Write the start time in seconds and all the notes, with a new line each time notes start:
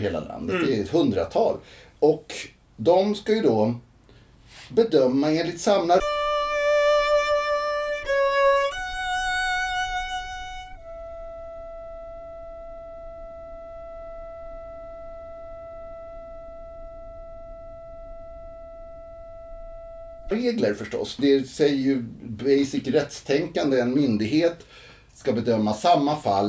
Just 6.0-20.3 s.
6.00 D5
8.06 C#5
8.71 F#5
10.75 E5